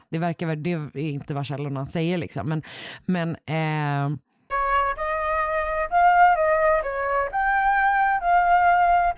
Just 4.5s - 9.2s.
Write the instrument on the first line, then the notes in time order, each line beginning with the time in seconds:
flute
4.50 C#5
4.96 D#5
5.90 F5
6.35 D#5
6.83 C#5
7.31 G5
8.20 F5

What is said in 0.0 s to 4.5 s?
Det verkar det är inte vad källorna säger liksom. Men, men eh,